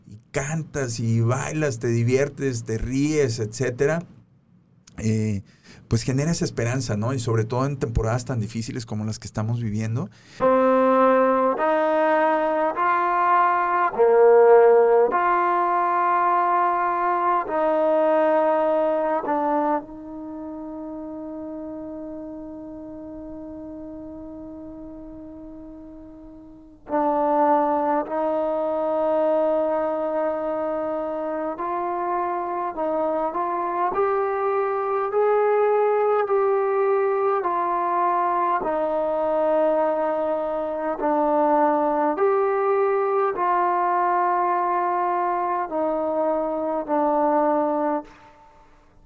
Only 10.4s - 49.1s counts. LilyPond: \new Staff \with { instrumentName = "trombone" } { \time 4/4 \tempo 4 = 51 c'4 dis'4 f'4 ais4 | f'2 dis'4. d'8 | dis'1~ | dis'2 d'4 dis'4~ |
dis'2 f'4 dis'8 f'8 | g'4 gis'4 g'4 f'4 | dis'2 d'4 g'4 | f'2 dis'4 d'4 | }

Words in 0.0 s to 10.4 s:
cantas y bailas, te diviertes, te ríes, etcétera, eh, pues genera esa esperanza, ¿no? Y sobre todo en temporadas tan difíciles como las que estamos viviendo.